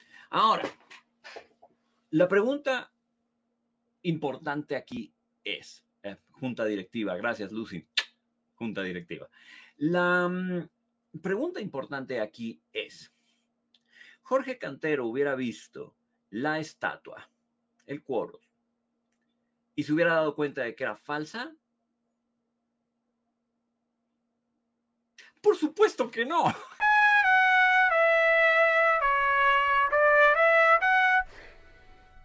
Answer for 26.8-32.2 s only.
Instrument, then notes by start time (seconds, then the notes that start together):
trumpet
26.80 G#5
27.23 F#5
27.90 E5
29.01 C#5
29.91 D5
30.35 E5
30.80 F#5